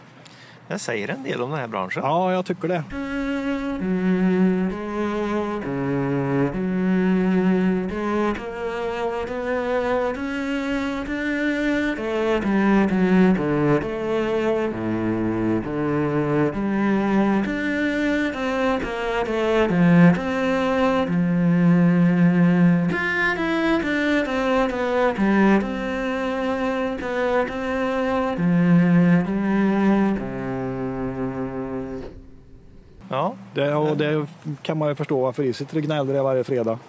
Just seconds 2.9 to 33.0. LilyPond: \new Staff \with { instrumentName = "cello" } { \time 4/4 \tempo 4 = 66 cis'4 fis4 gis4 cis4 | fis4. gis8 ais4 b4 | cis'4 d'4 a8 g8 fis8 d8 | a4 a,4 d4 g4 |
d'4 c'8 ais8 a8 f8 c'4 | f2 f'8 e'8 d'8 c'8 | b8 g8 c'4. b8 c'4 | f4 g4 c2 | }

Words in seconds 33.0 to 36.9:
Ja, det och det kan man ju förstå varför de sitter och gnäller varje fredag.